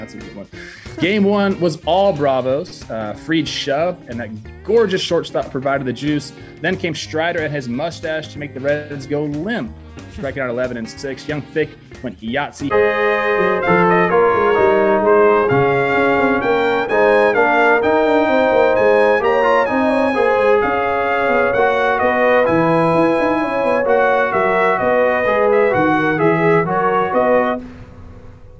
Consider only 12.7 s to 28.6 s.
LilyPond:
<<
  \new Staff \with { instrumentName = "trumpet" } { \time 4/4 \tempo 4 = 129 dis''2 f''8 dis''8 cis''4~ | cis''4 c''4 f''2 | g''4 gis''4 f''4 g''4~ | g''4 gis''4 ais''4 gis''4~ |
gis''4 f''2 fis''4 | dis''4 gis''2. | fis''4 e''4 dis''4. e''8 | fis''4 e''4 cis''4 dis''4 | }
  \new Staff \with { instrumentName = "horn" } { \time 4/4 c''2. ais'4~ | ais'4 gis'2. | ais'4 c''4 ais'2 | c''2 cis''4 dis''8 cis''8 |
c''4 cis''2. | b'2. cis''4~ | cis''4 ais'4 b'2~ | b'8 ais'8 gis'4 ais'4 b'4 | }
  \new Staff \with { instrumentName = "trombone" } { \time 4/4 gis'2 a'4 f'4 | dis'2 cis'2~ | cis'4 dis'4 d'4 dis'4~ | dis'2 g'8 f'8 dis'4 |
gis'2. fis'4~ | fis'4 e'2. | fis'2. gis'4 | fis'4 gis'4 fis'2 | }
  \new Staff \with { instrumentName = "tuba" } { \time 4/4 gis4. fis8 f4 ais8 gis8 | g4 gis4 cis4 cis'8 c'8 | ais4 gis4 ais4 dis'8 d'8 | c'8 ais8 gis4 ais4 c'4 |
ais8 gis8 cis'4. b8 ais4 | b4 e4 e'8 dis'8 cis'8 b8 | ais4 fis4 b4 gis4 | dis4 e4 fis4 b4 | }
>>